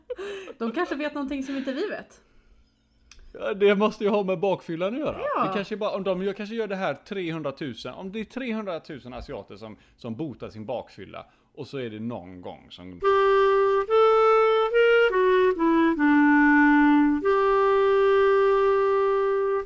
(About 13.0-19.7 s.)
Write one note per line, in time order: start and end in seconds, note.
13.01 13.86 G4
13.87 14.71 A4
14.71 15.10 A#4
15.10 15.52 F#4
15.55 15.95 E4
15.95 17.21 D4
17.21 19.64 G4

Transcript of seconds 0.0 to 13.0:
De kanske vet någonting som inte vi vet. Ja, det måste ju ha med bakfyllan att göra. Ja. Det kanske bara, om de gör, kanske gör det här 300 000, om det är 300 000 asiater som, som botar sin bakfylla och så är det någon gång som